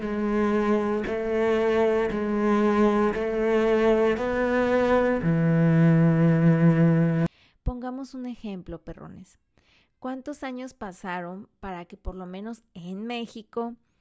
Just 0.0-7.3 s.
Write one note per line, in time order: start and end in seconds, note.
0.00 1.03 G#3
1.06 2.10 A3
2.10 3.14 G#3
3.14 4.17 A3
4.17 5.20 B3
5.22 7.26 E3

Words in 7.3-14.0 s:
Pongamos un ejemplo, perrones. ¿Cuántos años pasaron para que por lo menos en México